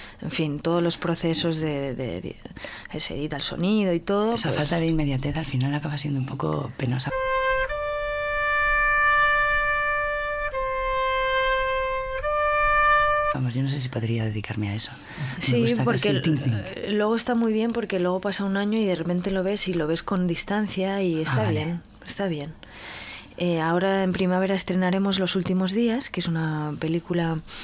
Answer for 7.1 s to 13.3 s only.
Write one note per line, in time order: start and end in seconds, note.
7.10 7.67 C5
7.68 10.51 D5
10.52 12.21 C5
12.21 13.34 D5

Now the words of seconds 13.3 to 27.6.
Vamos, yo no sé si podría dedicarme a eso. Sí, porque casi eh, luego está muy bien porque luego pasa un año y de repente lo ves y lo ves con distancia y está Ah, vale. bien, está bien. Eh, ahora en primavera estrenaremos Los Últimos Días, que es una película